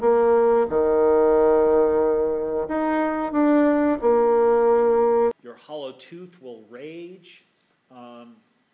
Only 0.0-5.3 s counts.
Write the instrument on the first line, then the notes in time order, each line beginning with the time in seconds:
bassoon
0.00 A#3
0.69 D#3
2.68 D#4
3.32 D4
4.01 A#3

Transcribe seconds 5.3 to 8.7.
Your hollow tooth will rage. Um,